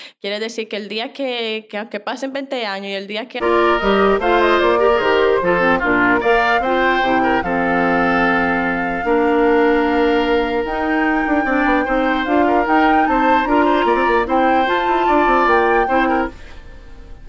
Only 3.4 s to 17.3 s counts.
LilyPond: <<
  \new Staff \with { instrumentName = "flute" } { \time 4/4 \tempo 4 = 149 d''4 dis''4 f''8 dis''8 d''4 | c''2 ais'4 f''4 | g''2 f''2~ | f''1~ |
f''2 g''2~ | g''2 f''4 g''4 | a''4 ais''2 g''4 | a''2 g''2 | }
  \new Staff \with { instrumentName = "oboe" } { \time 4/4 ais'2 c''4. ais'8~ | ais'4 a'4 f'4 d''4 | c''4. ais'8 a'2~ | a'2 ais'2~ |
ais'1 | d''4 c''4. ais'4. | c''4 ais'8 c''8 d''4 c''4~ | c''4 d''2 c''8 ais'8 | }
  \new Staff \with { instrumentName = "clarinet" } { \time 4/4 f'4 g'4 f'4. g'16 gis'16 | g'4 f'8 c'8 d'4 ais'4 | f'4 e'4 c'2~ | c'2 d'2~ |
d'2 dis'2 | d'4 dis'4 f'4 dis'4~ | dis'4 f'2 e'4 | f'2. e'4 | }
  \new Staff \with { instrumentName = "bassoon" } { \time 4/4 ais4 g4 a4 ais4 | dis4 f4 ais,4 ais4 | c'4 c4 f2~ | f2 ais2~ |
ais2 dis'4. d'8 | c'8 b8 c'4 d'4 dis'4 | c'4 d'4 ais16 c'16 ais8 c'4 | f'8 e'8 d'8 c'8 ais4 c'4 | }
>>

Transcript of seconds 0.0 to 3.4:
quiere decir que el día que, que, que pasen 20 años y el día que